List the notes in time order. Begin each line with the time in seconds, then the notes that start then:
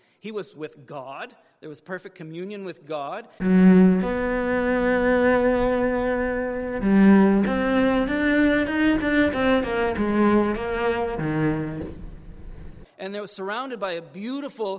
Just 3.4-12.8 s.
3.40 F#3
4.02 B3
6.81 G3
7.46 C4
8.07 D4
8.67 D#4
9.01 D4
9.33 C4
9.63 A#3
9.97 G#3
10.55 A#3
11.18 D#3